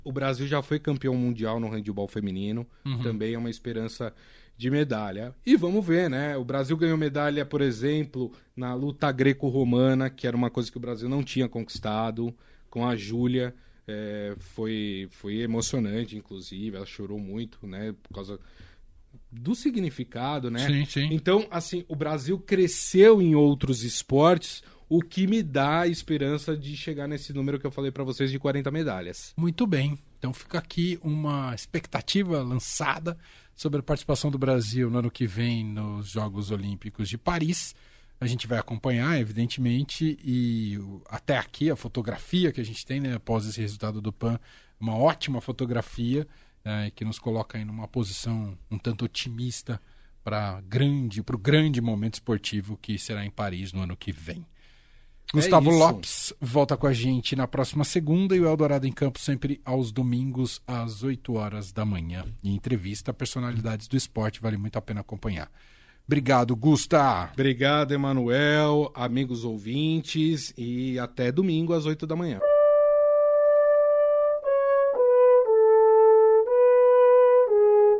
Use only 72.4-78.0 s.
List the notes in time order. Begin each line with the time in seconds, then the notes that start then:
72.40 D5
74.43 C#5
74.95 B4
75.45 A4
76.46 B4
77.47 G#4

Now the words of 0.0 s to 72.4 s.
O Brasil já foi campeão mundial no handball feminino. Também é uma esperança de medalha. E vamos ver, né? O Brasil ganhou medalha, por exemplo, na luta greco-romana, que era uma coisa que o Brasil não tinha conquistado, com a Júlia. É, foi, foi emocionante, inclusive. Ela chorou muito, né? Por causa do significado, né? Sim, sim. Então, assim, o Brasil cresceu em outros esportes, o que me dá a esperança de chegar nesse número que eu falei pra vocês de 40 medalhas. Muito bem. Então fica aqui uma expectativa lançada sobre a participação do Brasil no ano que vem nos Jogos Olímpicos de Paris. A gente vai acompanhar, evidentemente, e até aqui a fotografia que a gente tem, né, após esse resultado do PAN, uma ótima fotografia eh, que nos coloca aí numa posição um tanto otimista para grande, para o grande momento esportivo que será em Paris no ano que vem. Gustavo isso. Lopes volta com a gente na próxima segunda e o Eldorado em Campo sempre aos domingos às 8 horas da manhã. Em entrevista a personalidades do esporte, vale muito a pena acompanhar. Obrigado, Gusta. Obrigado, Emanuel, amigos ouvintes, e até domingo às 8 da manhã.